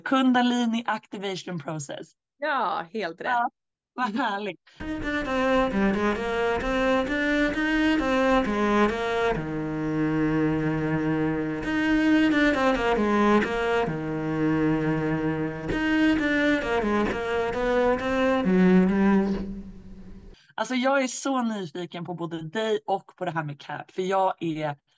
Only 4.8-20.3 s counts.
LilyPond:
\new Staff \with { instrumentName = "cello" } { \time 4/4 \tempo 4 = 132 dis'8 d'8 c'4 g8 gis8 ais4 | c'4 d'4 dis'4 c'4 | gis4 ais4 dis2~ | dis2. dis'4~ |
dis'8 d'8 c'8 ais8 gis4 ais4 | dis1 | dis'4 d'4 ais8 gis8 ais4 | b4 c'4 fis4 g4 | }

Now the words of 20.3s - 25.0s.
Alltså jag är så nyfiken på både dig och på det här med CAP, för jag är